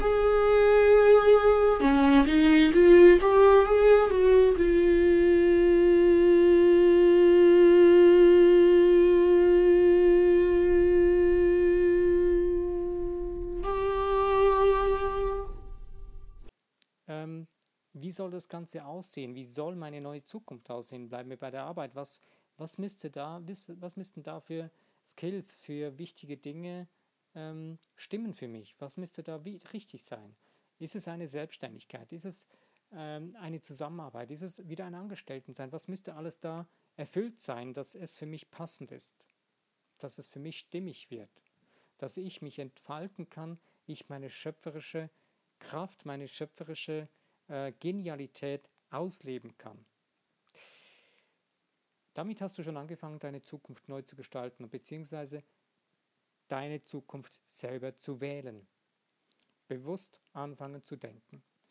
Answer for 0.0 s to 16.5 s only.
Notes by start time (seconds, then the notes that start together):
0.00 G#4
1.80 C#4
2.26 D#4
2.74 F4
3.21 G4
3.65 G#4
4.10 F#4
4.57 F4
13.63 G4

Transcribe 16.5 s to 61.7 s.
ähm, wie soll das Ganze aussehen? Wie soll meine neue Zukunft aussehen? Bleiben wir bei der Arbeit. Was, was müsste da, was müssten da für Skills, für wichtige Dinge ähm, stimmen für mich? Was müsste da richtig sein? Ist es eine Selbstständigkeit? Ist es ähm, eine Zusammenarbeit? Ist es wieder ein Angestelltensein? Was müsste alles da erfüllt sein, dass es für mich passend ist? Dass es für mich stimmig wird? Dass ich mich entfalten kann, ich meine schöpferische Kraft, meine schöpferische äh, Genialität ausleben kann. Damit hast du schon angefangen, deine Zukunft neu zu gestalten, beziehungsweise deine Zukunft selber zu wählen bewusst anfangen zu denken.